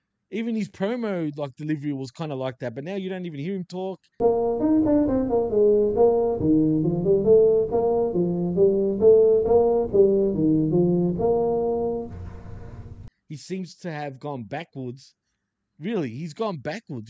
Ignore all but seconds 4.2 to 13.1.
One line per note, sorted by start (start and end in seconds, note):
4.20 4.60 A#3
4.60 4.82 D#4
4.85 5.07 D4
5.08 5.29 C4
5.29 5.50 A#3
5.50 5.94 G#3
5.95 6.39 A#3
6.40 6.83 D#3
6.83 7.04 F3
7.04 7.24 G3
7.24 7.68 A3
7.71 8.13 A#3
8.13 8.55 F3
8.55 8.99 G3
9.00 9.44 A3
9.45 9.88 A#3
9.92 10.34 G3
10.34 10.71 D#3
10.71 11.14 F3
11.18 12.06 A#3